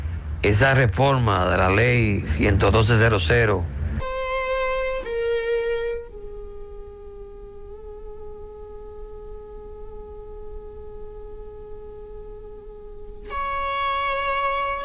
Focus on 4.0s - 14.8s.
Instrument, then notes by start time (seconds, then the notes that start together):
viola
4.00 C5
5.04 A#4
6.08 G#4
13.30 C#5